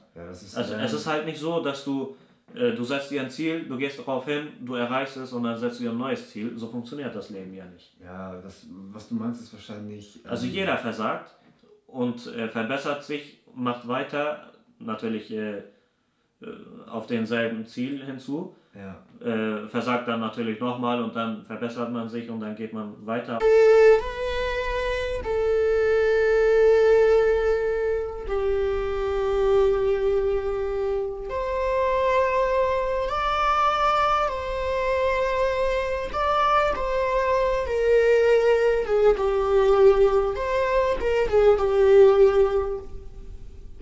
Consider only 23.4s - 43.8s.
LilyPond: \new Staff \with { instrumentName = "viola" } { \time 4/4 \tempo 4 = 99 a'4 b'2 a'4~ | a'1 | g'1~ | g'4 c''2. |
d''2 c''2~ | c''4 d''4 c''4. ais'8~ | ais'4. gis'8 g'2 | c''4 ais'8 gis'8 g'2 | }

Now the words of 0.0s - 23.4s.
Ja, ist also es ist halt nicht so, dass du äh, du setzt dir ein Ziel, du gehst darauf hin, du erreichst es und dann setzt du dir ein neues Ziel. So funktioniert das Leben ja nicht. Ja, das, was du meinst, ist wahrscheinlich. Ähm also jeder versagt und äh, verbessert sich, macht weiter, natürlich äh, auf denselben Ziel hinzu. Ja. Äh, versagt dann natürlich nochmal und dann verbessert man sich und dann geht man weiter